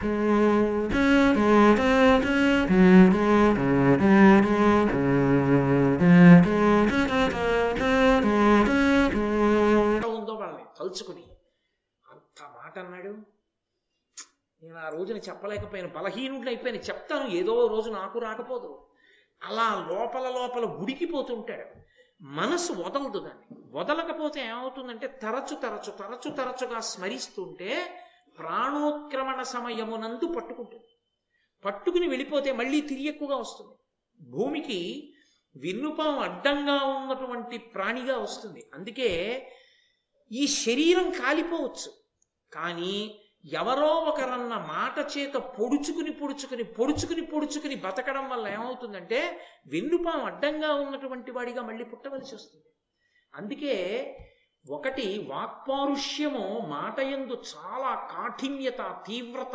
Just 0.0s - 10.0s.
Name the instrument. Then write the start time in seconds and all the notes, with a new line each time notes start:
cello
0.01 G#3
0.92 C#4
1.35 G#3
1.77 C4
2.23 C#4
2.68 F#3
3.11 G#3
3.56 C#3
3.99 G3
4.43 G#3
4.92 C#3
5.99 F3
6.44 G#3
6.90 C#4
7.08 C4
7.31 A#3
7.79 C4
8.22 G#3
8.66 C#4
9.13 G#3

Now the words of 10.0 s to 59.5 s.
ఉందో వాళ్ళని తలుచుకుని. అంత మాట అన్నాడు. నేను ఆ రోజున చెప్పలేకపోయాను బలహీనుడిని అయిపోయాను. చెప్తాను ఏదో రోజు నాకు రాకపోదు. అలా లోపల లోపల ఉడికిపోతుంటాడు మనసు వదలదు దాన్ని. వదలకపోతే ఏమవుతుందంటే తరచు తరచు తరచు తరచుగా స్మరిస్తుంటే ప్రాణోక్రమణ సమయమునందు పట్టుకుంటుంది. పట్టుకుని వెళ్ళిపోతే మళ్ళీ తిరిగి ఎక్కువగా వస్తుంది. భూమికి విన్నుపం అడ్డంగా ఉన్నటువంటి ప్రాణిగా వస్తుంది. అందుకే ఈ శరీరం కాలిపోవచ్చు. కానీ ఎవరో ఒకరన్న మాట చేత పొడుచుకుని పొడుచుకుని పొడుచుకుని పొడుచుకుని బతకడం వల్ల ఏమవుతుందంటే వెన్నుపాం అడ్డంగా ఉన్నటువంటి వాడిగా మళ్ళీ పుట్టవలసి వస్తుంది. అందుకే ఒకటి వాక్పారుష్యము మాట యందు చాలా కాఠిన్యత తీవ్రత